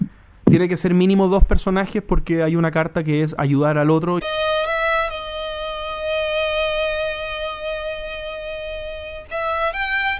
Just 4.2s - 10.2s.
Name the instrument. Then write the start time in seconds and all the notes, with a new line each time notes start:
violin
4.21 D#5
4.66 E5
5.09 D#5
9.30 E5
9.73 G5